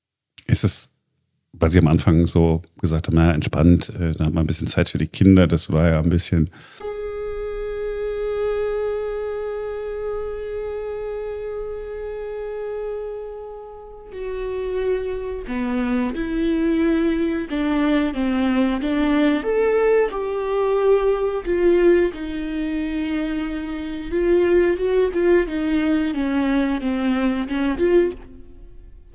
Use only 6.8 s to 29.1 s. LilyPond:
\new Staff \with { instrumentName = "viola" } { \time 4/4 \tempo 4 = 90 gis'1~ | gis'1~ | gis'2. fis'4~ | fis'4 b4 e'2 |
d'4 c'4 d'4 a'4 | g'2 f'4 dis'4~ | dis'2 f'4 fis'8 f'8 | dis'4 cis'4 c'4 cis'8 f'8 | }